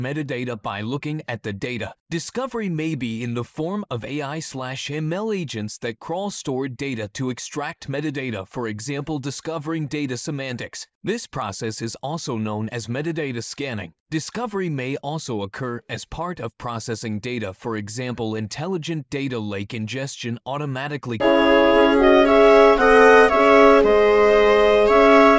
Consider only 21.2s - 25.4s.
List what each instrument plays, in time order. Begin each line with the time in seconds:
21.20 bassoon C#3, horn E4, viola G#4, clarinet C#5
21.74 bassoon C#4
21.98 horn F#4, clarinet D#5
22.25 horn G#4, viola C#5, clarinet E5
22.77 bassoon C4, horn A4, viola D#5, clarinet F#5
23.29 bassoon C#4, horn G#4, viola C#5, clarinet E5
23.83 bassoon G#3, viola C5, clarinet D#5
24.86 bassoon C#4, viola C#5, clarinet E5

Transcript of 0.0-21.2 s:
metadata by looking at the data. Discovery may be in the form of AI slash ML agents that crawl stored data to extract metadata, for example, discovering data semantics. This process is also known as metadata scanning. Discovery may also occur as part of processing data, for example, intelligent data lake ingestion automatically